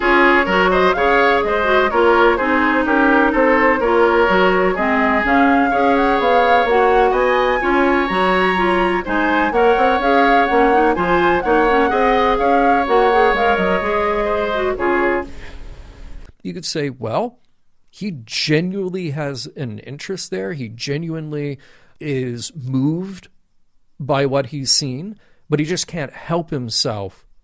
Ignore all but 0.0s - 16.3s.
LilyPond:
<<
  \new Staff \with { instrumentName = "flute" } { \time 4/4 \tempo 4 = 126 cis''4. dis''8 f''4 dis''4 | cis''4 c''4 ais'4 c''4 | cis''2 dis''4 f''4~ | f''8 fis''8 f''4 fis''4 gis''4~ |
gis''4 ais''2 gis''4 | fis''4 f''4 fis''4 gis''4 | fis''2 f''4 fis''4 | f''8 dis''2~ dis''8 cis''4 | }
  \new Staff \with { instrumentName = "oboe" } { \time 4/4 gis'4 ais'8 c''8 cis''4 c''4 | ais'4 gis'4 g'4 a'4 | ais'2 gis'2 | cis''2. dis''4 |
cis''2. c''4 | cis''2. c''4 | cis''4 dis''4 cis''2~ | cis''2 c''4 gis'4 | }
  \new Staff \with { instrumentName = "clarinet" } { \time 4/4 f'4 fis'4 gis'4. fis'8 | f'4 dis'2. | f'4 fis'4 c'4 cis'4 | gis'2 fis'2 |
f'4 fis'4 f'4 dis'4 | ais'4 gis'4 cis'8 dis'8 f'4 | dis'8 cis'8 gis'2 fis'8 gis'8 | ais'4 gis'4. fis'8 f'4 | }
  \new Staff \with { instrumentName = "bassoon" } { \time 4/4 cis'4 fis4 cis4 gis4 | ais4 c'4 cis'4 c'4 | ais4 fis4 gis4 cis4 | cis'4 b4 ais4 b4 |
cis'4 fis2 gis4 | ais8 c'8 cis'4 ais4 f4 | ais4 c'4 cis'4 ais4 | gis8 fis8 gis2 cis4 | }
>>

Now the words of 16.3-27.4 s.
you could say, well, he genuinely has an interest there. He genuinely is moved by what he's seen, but he just can't help himself